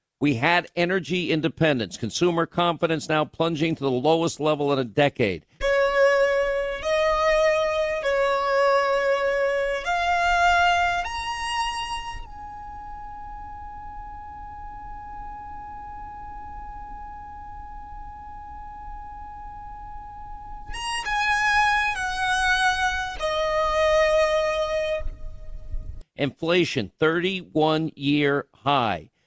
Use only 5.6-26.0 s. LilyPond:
\new Staff \with { instrumentName = "violin" } { \time 4/4 \tempo 4 = 99 cis''2 dis''2 | cis''2. f''4~ | f''4 ais''2 gis''4~ | gis''1~ |
gis''1~ | gis''1~ | gis''4 ais''8 gis''4. fis''4~ | fis''4 dis''2. | }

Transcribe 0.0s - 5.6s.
We had energy independence, consumer confidence now plunging to the lowest level in a decade.